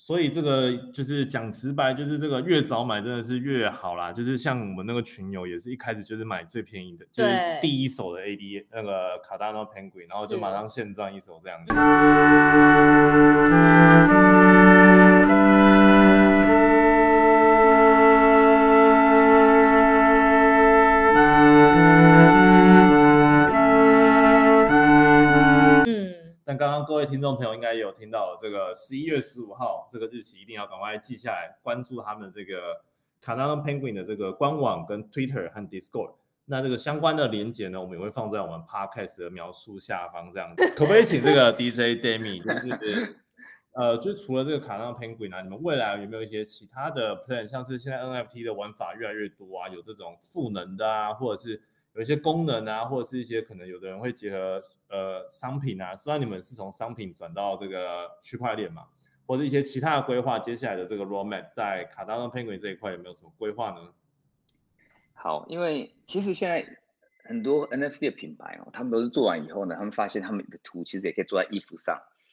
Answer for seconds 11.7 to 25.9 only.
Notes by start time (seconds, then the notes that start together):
11.70 D3 D4 F#4
11.77 A4
13.48 E3 G4
14.07 F#3 A4 D5
15.24 G3 B4 E5
16.45 A3 A4
17.62 C#4
21.11 D3 D4 F#5
21.74 E3
22.32 F#3
22.89 D3
23.49 A3 C#4 E5
24.67 D3 D4 F#5
25.27 C#4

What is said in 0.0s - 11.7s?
所以这个就是讲直白，就是这个越早买真的是越好啦。就是像我们那个群友也是一开始就是买最便宜的，就是第一手的 AD 那个卡达诺 Penguin，然后就马上现赚一手这样子。